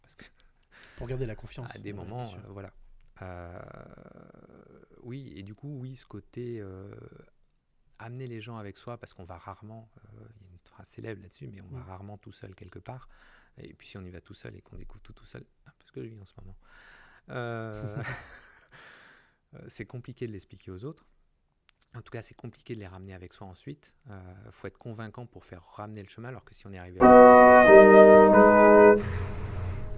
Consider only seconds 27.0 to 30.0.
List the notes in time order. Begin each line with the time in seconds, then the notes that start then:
27.00 B3 F#4 B4 D#5
27.65 G3 D#4 A#4
28.31 G#3 G#4 B4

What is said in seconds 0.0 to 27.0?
Parce que Pour garder la confiance. à des Ouais, moments, euh, voilà. Euh, oui, et du coup, oui, ce côté euh, amener les gens avec soi, parce qu'on va rarement, euh, il y a une phrase célèbre là-dessus, mais on va Mm. rarement tout seul quelque part. Et puis si on y va tout seul et qu'on découvre tout tout seul, un peu ce que je vis en ce moment, euh, euh, c'est compliqué de l'expliquer aux autres. En tout cas, c'est compliqué de les ramener avec soi ensuite. Il faut être convaincant pour faire ramener le chemin, alors que si on est arrivé